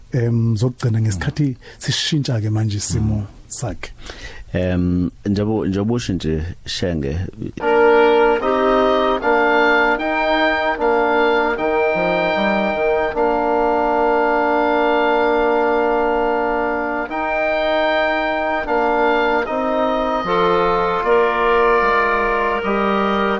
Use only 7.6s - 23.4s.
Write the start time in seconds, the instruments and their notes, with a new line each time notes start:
7.60 bassoon A#3, trombone D4, oboe A#4, clarinet A#4
8.39 bassoon C4, trombone D#4, clarinet G4, oboe D#5
9.20 bassoon A#3, trombone D4, clarinet A#4, oboe F5
9.97 bassoon D#4, trombone D#4, oboe G5
10.77 bassoon A#3, trombone D4, oboe F5
11.57 bassoon D#3, trombone D#4, oboe G5
11.94 bassoon F3
12.35 bassoon G3
12.73 bassoon D#3
13.13 bassoon A#3, trombone D4, oboe F5
17.08 trombone D#4, bassoon D#4, oboe G5
18.65 bassoon A#3, trombone D4, oboe F5
19.45 bassoon C4, trombone D#4, oboe D#5
20.23 bassoon F3, trombone F4, clarinet A4
21.03 bassoon A#3, clarinet A#4, oboe D5
21.81 bassoon G#3
22.63 bassoon G3, trombone G4, oboe D#5